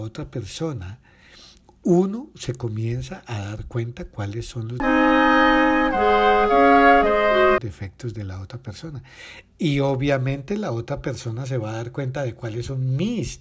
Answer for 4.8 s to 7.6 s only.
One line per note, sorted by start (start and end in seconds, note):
4.80 5.92 C4
4.80 5.92 D#4
4.80 5.91 D#5
4.80 5.91 G#5
5.91 6.49 G#3
5.91 7.30 G#4
5.91 6.46 C5
5.91 6.46 F#5
6.48 7.02 C#4
6.48 7.04 C#5
6.48 7.03 F5
7.02 7.57 G#3
7.02 7.58 C5
7.02 7.58 D#5
7.30 7.58 F#4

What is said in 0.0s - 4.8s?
otra persona, uno se comienza a dar cuenta cuáles son los